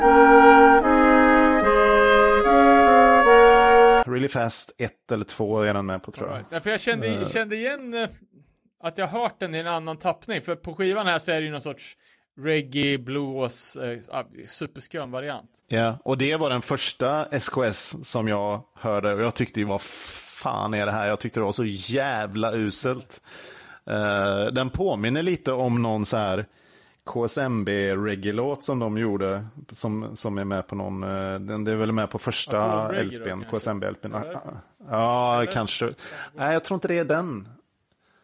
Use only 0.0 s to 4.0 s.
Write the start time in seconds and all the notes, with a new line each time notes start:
0.00 A#3 C#4 A#4 G5
0.80 C4 D#4 G#4 D#5
1.60 G#3 G#4 C5
2.43 C#4 C#5 F5
2.84 C4
3.23 A#3 A#4 F#5